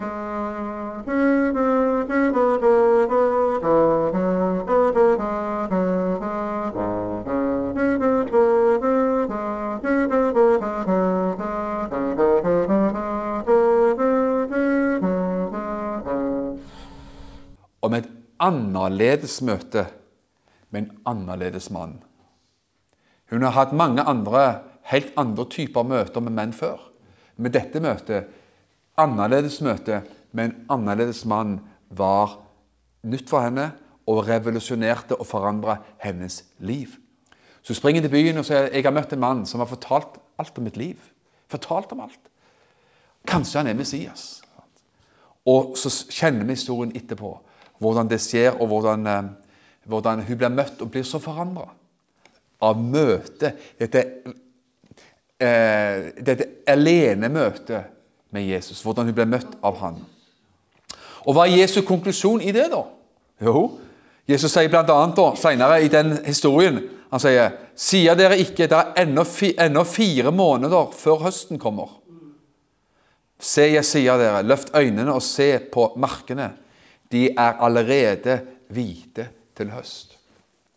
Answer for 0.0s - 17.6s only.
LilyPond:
\new Staff \with { instrumentName = "bassoon" } { \time 4/4 \tempo 4 = 116 gis2 cis'4 c'4 | cis'8 b8 ais4 b4 e4 | fis4 b8 ais8 gis4 fis4 | gis4 gis,4 cis4 cis'8 c'8 |
ais4 c'4 gis4 cis'8 c'8 | ais8 gis8 fis4 gis4 cis8 dis8 | f8 g8 gis4 ais4 c'4 | cis'4 fis4 gis4 cis4 | }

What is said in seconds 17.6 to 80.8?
om et annerledes møte med en annerledes mann. Hun har hatt mange andre, helt andre typer møter med menn før. Men dette møtet, annerledes møte med en annerledes mann, var nytt for henne og revolusjonerte og forandra hennes liv. Så springer til byen og sier jeg har møtt en mann som har fortalt alt om mitt liv. Fortalt om alt. Kanskje han er Messias. Og så kjenner vi historien etterpå. Hvordan det skjer, og hvordan, eh, hvordan hun blir møtt og blir så forandra. Av møtet Dette, eh, dette alenemøtet med Jesus. Hvordan hun blir møtt av han. Og hva er Jesu konklusjon i det, da? Jo, Jesus sier bl.a. senere i den historien han sier, sier dere ikke det er ennå, fire måneder før høsten kommer? Se, jeg sier dere, løft øynene og se på markene. De er allerede hvite til høst.